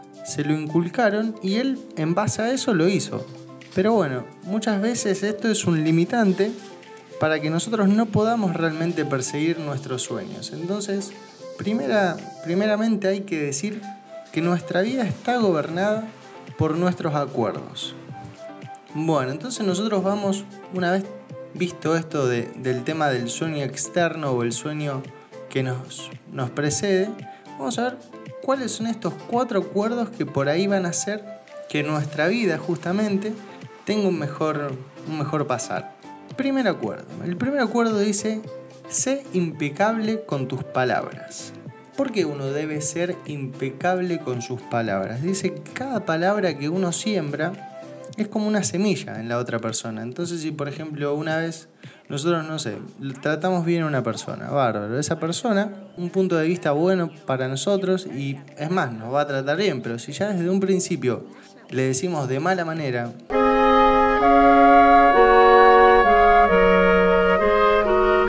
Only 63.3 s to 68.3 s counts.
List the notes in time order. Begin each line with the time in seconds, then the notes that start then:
63.30 C4 G#4 D#5 G#5
64.18 C#4 C#5 F5
65.12 A#3 F#4 F#5
66.03 G#3 G#4 F5
66.46 F#3 A#4 D#5
67.38 G#3 G#4 C5
67.84 F#4 A#4